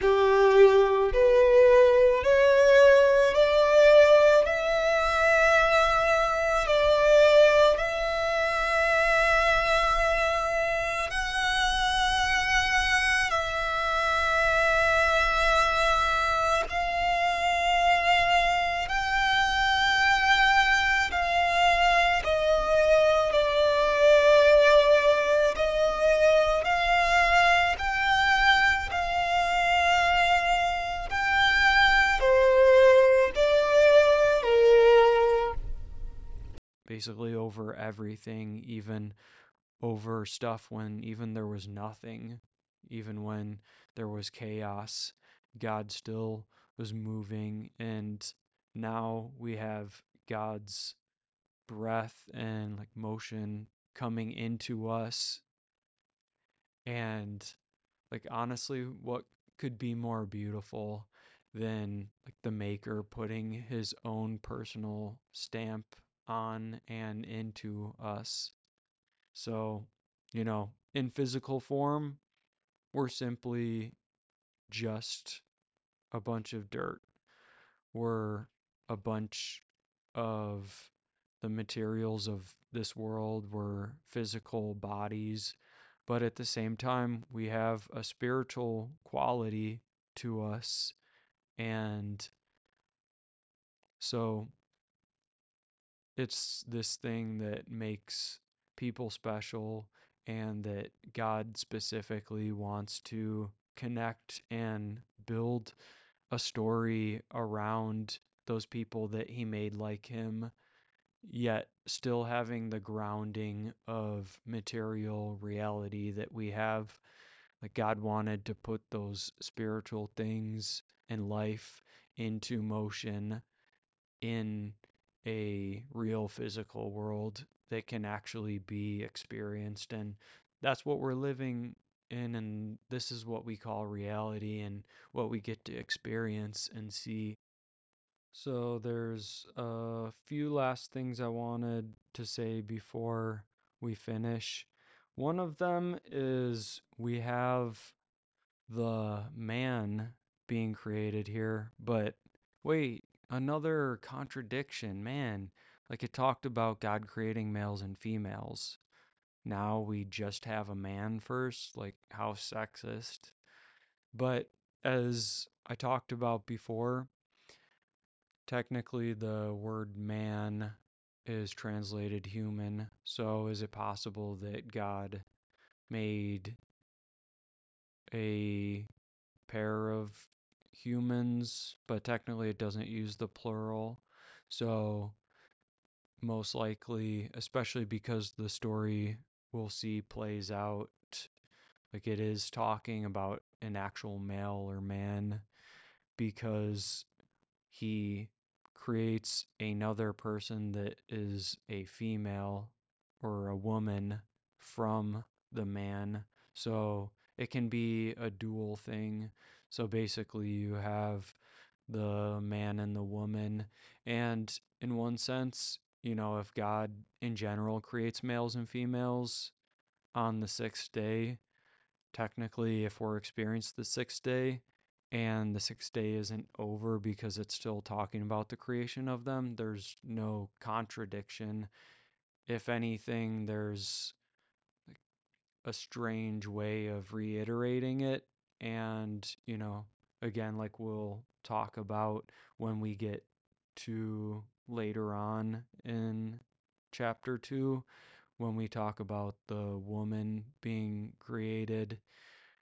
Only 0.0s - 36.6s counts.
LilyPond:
\new Staff \with { instrumentName = "violin" } { \time 4/4 \tempo 4 = 54 g'4 b'4 cis''4 d''4 | e''2 d''4 e''4~ | e''2 fis''2 | e''2. f''4~ |
f''4 g''2 f''4 | dis''4 d''2 dis''4 | f''4 g''4 f''2 | g''4 c''4 d''4 ais'4 | }